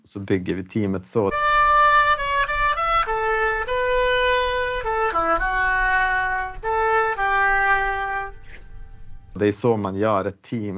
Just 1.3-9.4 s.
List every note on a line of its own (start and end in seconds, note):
1.30 2.17 D5
2.17 2.46 C#5
2.47 2.75 D5
2.75 3.05 E5
3.06 3.65 A4
3.67 4.84 B4
4.84 5.13 A4
5.13 5.39 E4
5.39 6.56 F#4
6.63 7.16 A4
7.16 8.34 G4